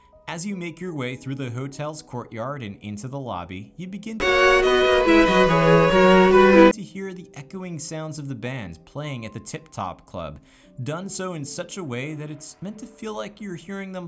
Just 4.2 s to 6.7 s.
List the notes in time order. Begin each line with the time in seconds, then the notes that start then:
4.20 A#3 F#4 C#5 F#5
4.62 B3 B4 D#5
4.85 A#3
5.05 G#3 E4 E5
5.25 F#3 F#4 D#5
5.47 E3 G#4 C#5
5.90 F#3 F#4 A#4
6.30 G3 B4
6.54 B3 E4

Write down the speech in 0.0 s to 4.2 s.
As you make your way through the hotel's courtyard and into the lobby, you begin